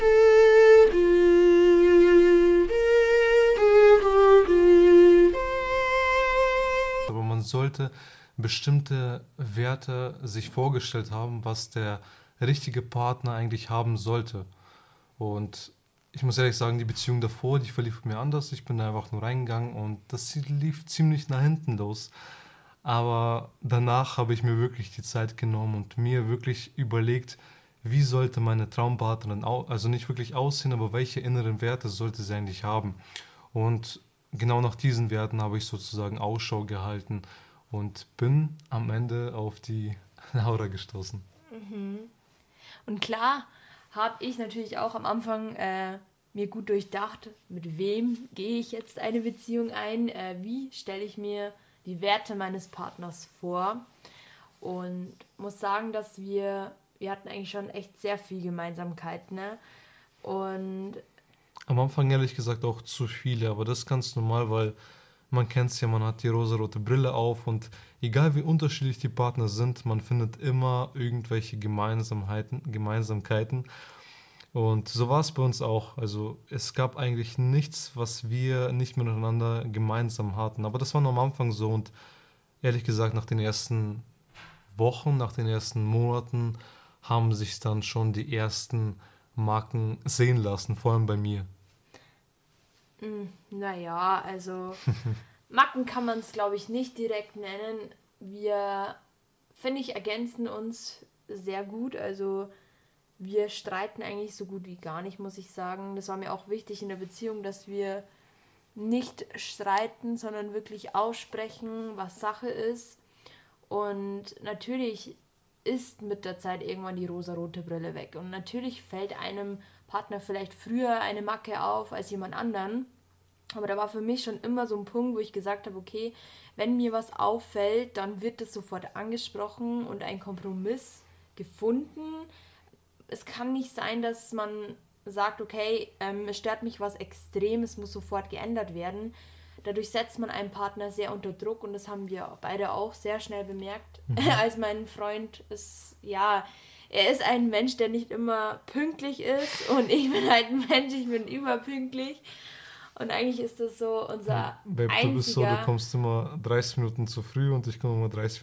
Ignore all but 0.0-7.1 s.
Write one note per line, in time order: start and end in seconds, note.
0.00 0.88 A4
0.92 2.68 F4
2.69 3.57 A#4
3.57 4.01 G#4
4.01 4.45 G4
4.46 5.33 F4
5.33 7.09 C5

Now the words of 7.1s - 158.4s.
aber man sollte bestimmte Werte sich vorgestellt haben, was der richtige Partner eigentlich haben sollte. Und ich muss ehrlich sagen, die Beziehung davor, die verlief mir anders. Ich bin da einfach nur reingegangen und das lief ziemlich nach hinten los. Aber danach habe ich mir wirklich die Zeit genommen und mir wirklich überlegt, wie sollte meine Traumpartnerin, also nicht wirklich aussehen, aber welche inneren Werte sollte sie eigentlich haben. Und genau nach diesen Werten habe ich sozusagen Ausschau gehalten und bin am Ende auf die Laura gestoßen. Mhm. Und klar habe ich natürlich auch am Anfang äh, mir gut durchdacht, mit wem gehe ich jetzt eine Beziehung ein, äh, wie stelle ich mir die Werte meines Partners vor. Und muss sagen, dass wir, wir hatten eigentlich schon echt sehr viel Gemeinsamkeit, ne? Und am Anfang ehrlich gesagt auch zu viele, aber das ist ganz normal, weil man kennt es ja, man hat die rosarote Brille auf und egal wie unterschiedlich die Partner sind, man findet immer irgendwelche Gemeinsamkeiten. Gemeinsamkeiten. Und so war es bei uns auch. Also es gab eigentlich nichts, was wir nicht miteinander gemeinsam hatten. Aber das war nur am Anfang so und ehrlich gesagt, nach den ersten Wochen, nach den ersten Monaten haben sich dann schon die ersten Marken sehen lassen, vor allem bei mir. Hm, naja, also Macken kann man es, glaube ich, nicht direkt nennen. Wir, finde ich, ergänzen uns sehr gut. Also wir streiten eigentlich so gut wie gar nicht, muss ich sagen. Das war mir auch wichtig in der Beziehung, dass wir nicht streiten, sondern wirklich aussprechen, was Sache ist. Und natürlich ist mit der Zeit irgendwann die rosa-rote Brille weg. Und natürlich fällt einem Partner vielleicht früher eine Macke auf als jemand anderen. Aber da war für mich schon immer so ein Punkt, wo ich gesagt habe, okay, wenn mir was auffällt, dann wird das sofort angesprochen und ein Kompromiss gefunden. Es kann nicht sein, dass man sagt, okay, ähm, es stört mich was extrem, es muss sofort geändert werden. Dadurch setzt man einen Partner sehr unter Druck und das haben wir beide auch sehr schnell bemerkt. Mhm. Als mein Freund ist, ja, er ist ein Mensch, der nicht immer pünktlich ist und ich bin halt ein Mensch, ich bin überpünktlich. Und eigentlich ist das so unser Babe, einziger... du bist so, du kommst immer 30 Minuten zu früh und ich komme immer 30